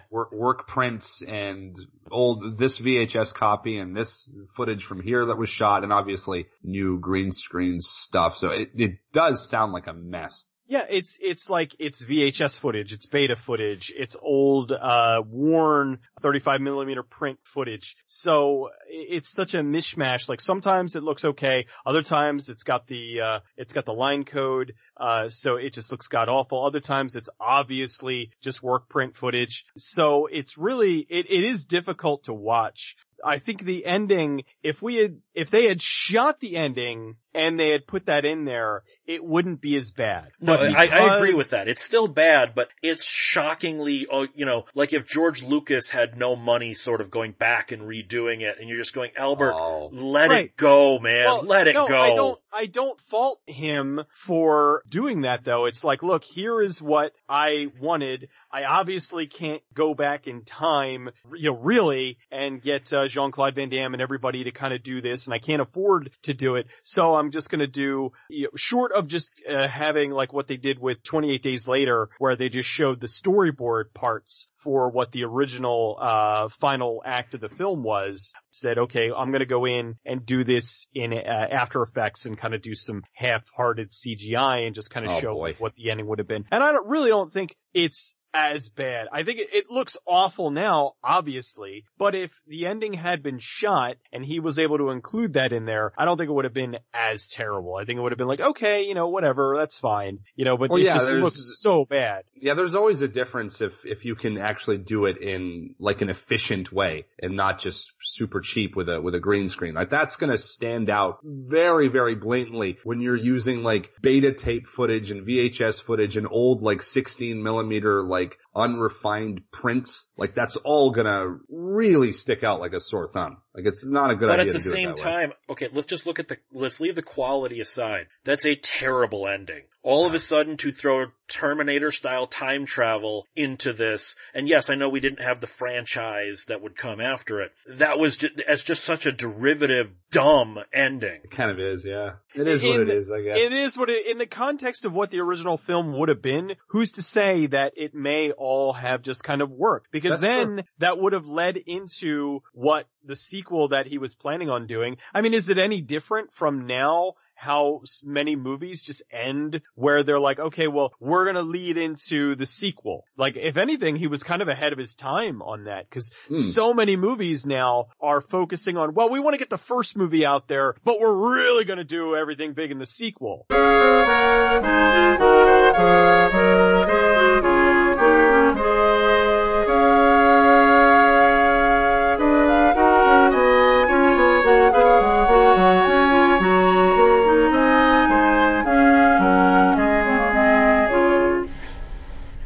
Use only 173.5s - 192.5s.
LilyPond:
<<
  \new Staff \with { instrumentName = "flute" } { \time 4/4 \tempo 4 = 107 f''4 fis''4 gis''4 fis''4 | f''4 dis''2 cis''4~ | cis''4 dis''2 f''4~ | f''2.~ f''8 dis''8 |
f''8 fis''4 gis''2 fis''8 | f''8 fis''4. gis''4 ais''4~ | ais''4 gis''2 f''4 | fis''4 dis''8 cis''8 dis''4 cis''4 | }
  \new Staff \with { instrumentName = "oboe" } { \time 4/4 cis''2 c''4 ais'8 c''8 | cis''4. ais'8 c''4 gis'4 | g'4 c''2 cis''4~ | cis''2.~ cis''8 b'8~ |
b'8 ais'4 dis''4 cis''4. | b'16 cis''2.~ cis''8.~ | cis''4 dis''4 c''4 gis'4 | ais'4 gis'2. | }
  \new Staff \with { instrumentName = "clarinet" } { \time 4/4 gis'4 ais'4 dis'8 f'8 fis'4 | gis'4 ais'4 gis'8 fis'8 f'4 | dis'8 cis'8 gis'2.~ | gis'1~ |
gis'8 fis'2 f'4 fis'8 | gis'4 fis'4. f'8 fis'4~ | fis'8 dis'2~ dis'8 cis'4~ | cis'4. c'16 ais16 c'4 f'4 | }
  \new Staff \with { instrumentName = "bassoon" } { \time 4/4 cis'8 c'8 ais4 gis4 dis4 | f4 fis4 gis4 cis4 | ais4 gis2 cis'4~ | cis'2.~ cis'8 d'8~ |
d'8 dis'8 cis'8 b4 cis'8 b8 ais8 | b8 gis8 ais8 fis8 cis'4 fis4 | ais4 c'4 gis4 cis'4 | fis4 gis2 cis4 | }
>>